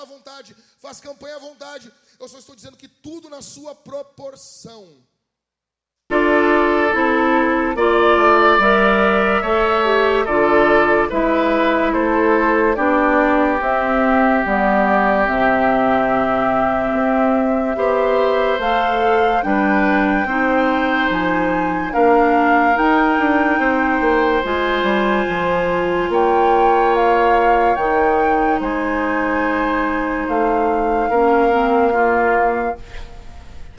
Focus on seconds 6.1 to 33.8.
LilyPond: <<
  \new Staff \with { instrumentName = "flute" } { \time 4/4 \tempo 4 = 72 d''4 a'4 d''4 e''4~ | e''4 d''4 e''4 c''4 | d''4 e''4 d''4 e''4~ | e''2. f''4 |
g''2 gis''4 f''4 | g''2 gis''2 | g''4 f''4 g''4 gis''4~ | gis''4 f''2. | }
  \new Staff \with { instrumentName = "oboe" } { \time 4/4 a'2 d''2 | cis''4 a'4 b'4 a'4 | g'1~ | g'2 c''2 |
b'4 c''2 ais'4~ | ais'4 c''2. | cis''2. c''4~ | c''2 ais'4 f'4 | }
  \new Staff \with { instrumentName = "clarinet" } { \time 4/4 f'4 e'4 f'4 ais'4 | a'8 g'8 f'4 e'2 | d'4 c'4 b4 c'4~ | c'2 g'4 a'4 |
d'4 dis'2 d'4 | dis'2 f'2~ | f'2 dis'2~ | dis'2 cis'8 c'8 ais4 | }
  \new Staff \with { instrumentName = "bassoon" } { \time 4/4 d'4 c'4 ais8 a8 g4 | a4 d4 gis4 a4 | b4 c'4 g4 c4~ | c4 c'4 b4 a4 |
g4 c'4 f4 ais4 | dis'8 d'8 c'8 ais8 gis8 g8 f4 | ais2 dis4 gis4~ | gis4 a4 ais2 | }
>>